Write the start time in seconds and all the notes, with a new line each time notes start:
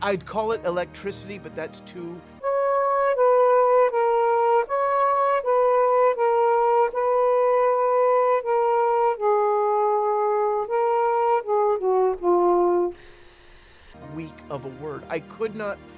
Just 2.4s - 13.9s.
2.40 C#5
3.15 B4
3.90 A#4
4.67 C#5
5.43 B4
6.15 A#4
6.92 B4
8.42 A#4
9.16 G#4
10.67 A#4
11.43 G#4
11.78 F#4
12.18 F4